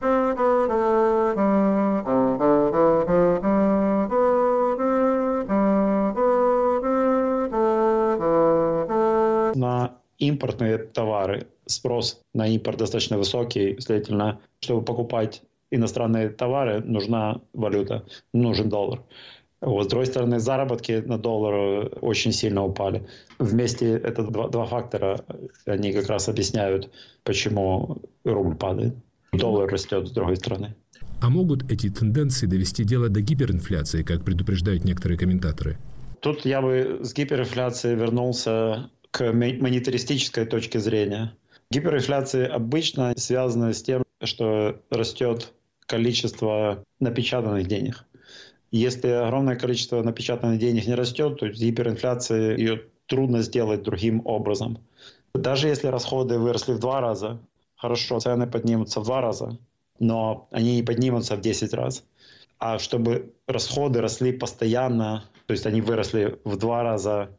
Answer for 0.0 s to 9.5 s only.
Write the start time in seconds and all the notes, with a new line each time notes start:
0.01 C4
0.36 B3
0.68 A3
1.35 G3
2.04 C3
2.37 D3
2.71 E3
3.06 F3
3.41 G3
4.08 B3
4.76 C4
5.48 G3
6.14 B3
6.81 C4
7.51 A3
8.18 E3
8.87 A3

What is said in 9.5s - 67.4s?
на импортные товары, спрос на импорт достаточно высокий, следовательно, чтобы покупать иностранные товары, нужна валюта, нужен доллар. Вот, с другой стороны, заработки на доллар очень сильно упали. Вместе это два, два фактора, они как раз объясняют, почему рубль падает. Доллар растет с другой стороны. А могут эти тенденции довести дело до гиперинфляции, как предупреждают некоторые комментаторы? Тут я бы с гиперинфляцией вернулся к монетаристической точке зрения. Гиперинфляция обычно связана с тем, что растет количество напечатанных денег. Если огромное количество напечатанных денег не растет, то гиперинфляция ее трудно сделать другим образом. Даже если расходы выросли в два раза, хорошо, цены поднимутся в два раза, но они не поднимутся в 10 раз. А чтобы расходы росли постоянно, то есть они выросли в два раза